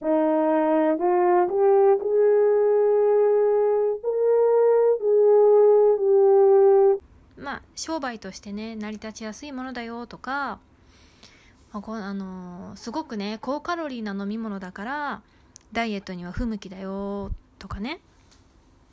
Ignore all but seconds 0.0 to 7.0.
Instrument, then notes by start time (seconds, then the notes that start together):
horn
0.01 D#4
0.98 F4
1.49 G4
2.00 G#4
4.03 A#4
5.00 G#4
5.97 G4